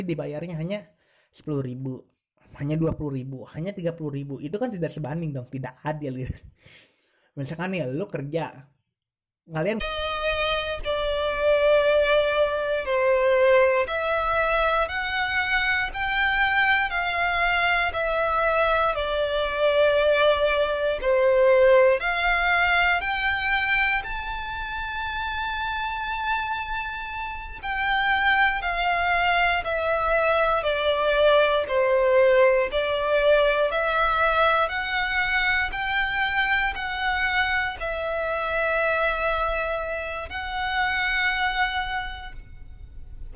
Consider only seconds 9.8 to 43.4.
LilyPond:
\new Staff \with { instrumentName = "violin" } { \time 4/4 \tempo 4 = 59 dis''4 d''2 c''4 | e''4 fis''4 g''4 f''4 | e''4 d''2 c''4 | f''4 g''4 a''2~ |
a''4. g''4 f''4 e''8~ | e''8 d''4 c''4 d''4 e''8~ | e''8 fis''4 g''4 fis''4 e''8~ | e''2 fis''2 | }